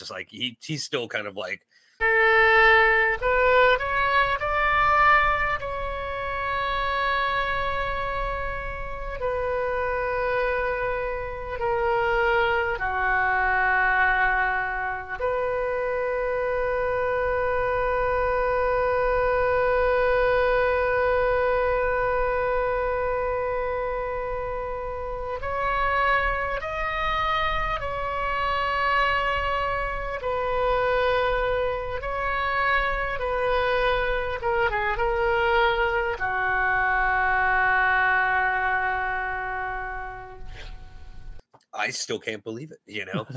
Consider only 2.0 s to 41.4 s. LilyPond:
\new Staff \with { instrumentName = "oboe" } { \time 4/4 \tempo 4 = 50 a'4 b'8 cis''8 d''4 cis''4~ | cis''2 b'2 | ais'4 fis'2 b'4~ | b'1~ |
b'2.~ b'8 cis''8~ | cis''8 dis''4 cis''2 b'8~ | b'4 cis''4 b'4 ais'16 gis'16 ais'8~ | ais'8 fis'2.~ fis'8 | }